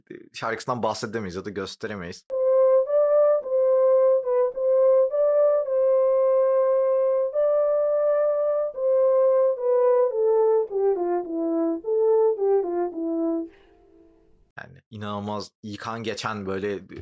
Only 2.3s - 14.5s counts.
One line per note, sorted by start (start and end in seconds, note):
2.30 2.86 C5
2.86 3.42 D5
3.42 4.23 C5
4.23 4.51 B4
4.54 5.10 C5
5.10 5.65 D5
5.65 7.33 C5
7.33 8.73 D5
8.74 9.56 C5
9.56 10.10 B4
10.10 10.67 A4
10.70 10.96 G4
10.96 11.24 F4
11.24 11.80 E4
11.84 12.37 A4
12.37 12.63 G4
12.63 12.91 F4
12.92 13.48 E4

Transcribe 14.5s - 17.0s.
Yani inanılmaz yıkan geçen böyle